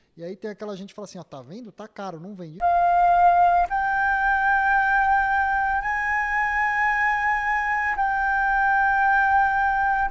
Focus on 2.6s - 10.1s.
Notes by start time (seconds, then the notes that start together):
2.60 F5
3.69 G5
5.81 G#5
7.96 G5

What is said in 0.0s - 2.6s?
E aí tem aquela gente que fala assim, ó, tá vendo? Tá caro, não vende.